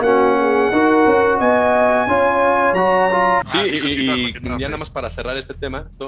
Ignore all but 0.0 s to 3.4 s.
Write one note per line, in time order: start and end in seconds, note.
0.00 0.68 A#3
0.00 0.72 C#4
0.00 0.37 F#4
0.00 1.38 F#5
0.39 0.73 G#4
0.71 1.05 D#4
0.71 2.08 F#4
0.71 1.38 A#4
1.06 1.39 C#4
1.38 2.07 B3
1.38 2.06 D#5
1.38 2.74 G#5
2.07 2.72 C#4
2.07 2.76 F4
2.07 3.42 C#5
2.72 3.40 F#3
2.72 3.10 F#4
2.72 3.42 A#5
3.11 3.42 F4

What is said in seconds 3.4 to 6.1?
Ah, sí, y, ya nada más para cerrar este tema,